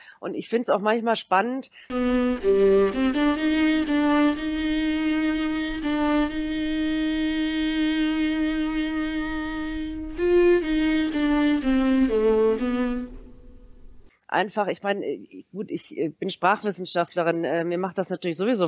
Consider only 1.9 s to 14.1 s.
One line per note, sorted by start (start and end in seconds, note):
1.90 2.38 B3
2.43 2.91 G3
2.94 3.14 C4
3.14 3.36 D4
3.36 3.84 D#4
3.87 4.36 D4
4.36 5.81 D#4
5.83 6.29 D4
6.29 10.16 D#4
10.17 10.62 F4
10.62 11.10 D#4
11.13 11.61 D4
11.62 12.09 C4
12.09 12.57 A3
12.59 13.07 B3